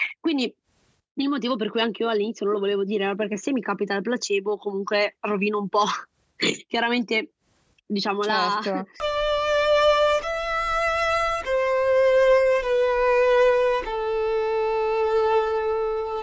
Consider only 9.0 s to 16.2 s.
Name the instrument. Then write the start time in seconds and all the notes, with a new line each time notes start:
violin
9.00 D5
10.22 E5
11.45 C5
12.62 B4
13.85 A4